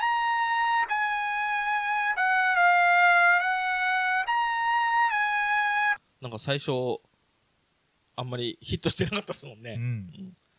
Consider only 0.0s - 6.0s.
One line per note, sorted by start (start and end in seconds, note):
0.00 0.85 A#5
0.88 2.15 G#5
2.16 2.55 F#5
2.55 3.40 F5
3.40 4.24 F#5
4.27 5.10 A#5
5.10 5.94 G#5